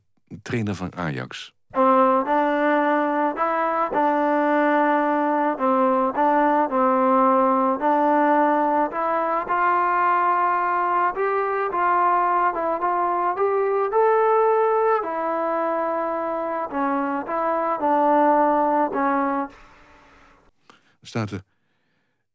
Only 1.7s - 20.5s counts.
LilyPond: \new Staff \with { instrumentName = "trombone" } { \time 4/4 \tempo 4 = 108 c'4 d'2 e'4 | d'2. c'4 | d'4 c'2 d'4~ | d'4 e'4 f'2~ |
f'4 g'4 f'4. e'8 | f'4 g'4 a'2 | e'2. cis'4 | e'4 d'2 cis'4 | }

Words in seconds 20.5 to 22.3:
Dan staat er...